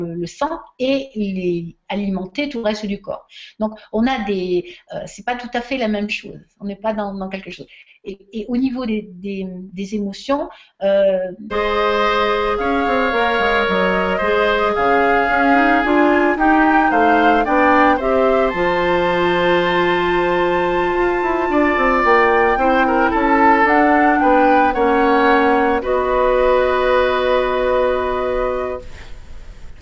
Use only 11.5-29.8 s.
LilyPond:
<<
  \new Staff \with { instrumentName = "flute" } { \time 4/4 \tempo 4 = 111 dis''2 f''2 | dis''2 f''2 | gis''4 g''4 f''4 g''4 | e''4 a''2.~ |
a''2.~ a''8 g''8~ | g''4. a''4 fis''4 g''8~ | g''8 fis''2 dis''4.~ | dis''1 | }
  \new Staff \with { instrumentName = "oboe" } { \time 4/4 c''2 cis''2~ | cis''4 c''4 gis'2~ | gis'4 g'4 c''4 d''4 | c''1~ |
c''2~ c''8 d''4.~ | d''8 c''8 ais'8 a'2 b'8~ | b'8 cis''2 b'4.~ | b'1 | }
  \new Staff \with { instrumentName = "clarinet" } { \time 4/4 gis'2. ais'4~ | ais'4 gis'2 cis'8 dis'8 | f'4 dis'2 d'4 | g'4 f'2.~ |
f'1~ | f'8 e'2 d'4.~ | d'8 cis'2 fis'4.~ | fis'1 | }
  \new Staff \with { instrumentName = "bassoon" } { \time 4/4 gis2 cis'8 c'8 ais8 gis8 | fis4 gis4 cis4 cis'4 | d'4 dis'4 a4 b4 | c'4 f2.~ |
f4. f'8 e'8 d'8 c'8 ais8~ | ais8 c'4 cis'4 d'4 b8~ | b8 ais2 b4.~ | b1 | }
>>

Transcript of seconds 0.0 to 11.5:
le, sang et les alimenter tout le reste du corps. Donc on a des, euh, c'est pas tout à fait la même chose. On n'est pas dans, dans, quelque chose. Et, et au niveau des, des, des émotions, euh,